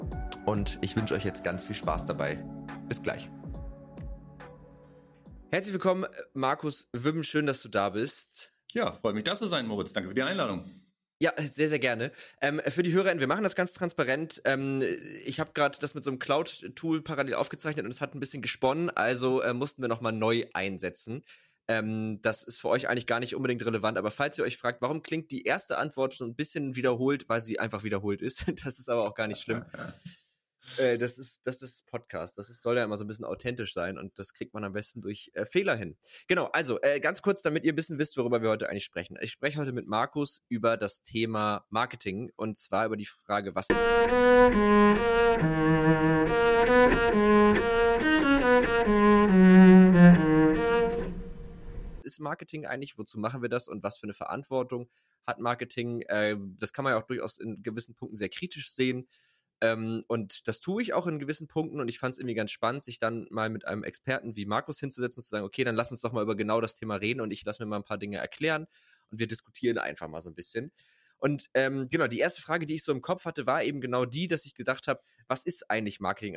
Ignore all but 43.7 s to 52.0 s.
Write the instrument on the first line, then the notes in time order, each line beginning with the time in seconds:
cello
43.70 A#3
44.09 B3
44.53 G#3
44.96 A#3
45.41 D#3
46.26 A#3
46.67 B3
46.93 A#3
47.12 G#3
47.57 A#3
48.01 D#4
48.22 C#4
48.41 B3
48.65 A#3
48.85 G#3
49.28 F#3
49.93 F3
50.15 D#3
50.54 A#3